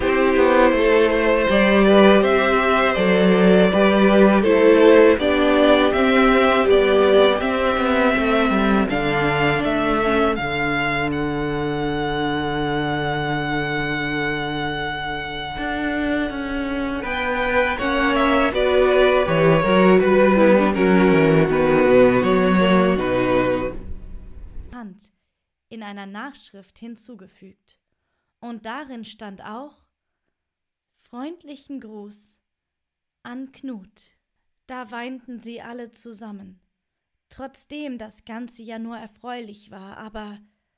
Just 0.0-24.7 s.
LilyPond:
<<
  \new Staff \with { instrumentName = "violin" } { \time 4/4 \tempo 4 = 81 c''2 d''4 e''4 | d''2 c''4 d''4 | e''4 d''4 e''2 | f''4 e''4 f''4 fis''4~ |
fis''1~ | fis''2. g''4 | fis''8 e''8 d''4 cis''4 b'4 | ais'4 b'4 cis''4 b'4 | }
  \new Staff \with { instrumentName = "violin" } { \time 4/4 g'4 a'8 c''4 b'8 c''4~ | c''4 b'4 a'4 g'4~ | g'2. a'4~ | a'1~ |
a'1~ | a'2. b'4 | cis''4 b'4. ais'8 b'8 b8 | fis'1 | }
  \new Staff \with { instrumentName = "viola" } { \time 4/4 e'2 g'2 | a'4 g'4 e'4 d'4 | c'4 g4 c'2 | d'4. cis'8 d'2~ |
d'1~ | d'1 | cis'4 fis'4 g'8 fis'4 e'16 d'16 | cis'4 b4. ais8 dis'4 | }
  \new Staff \with { instrumentName = "cello" } { \time 4/4 c'8 b8 a4 g4 c'4 | fis4 g4 a4 b4 | c'4 b4 c'8 b8 a8 g8 | d4 a4 d2~ |
d1~ | d4 d'4 cis'4 b4 | ais4 b4 e8 fis8 g4 | fis8 e8 dis8 b,8 fis4 b,4 | }
>>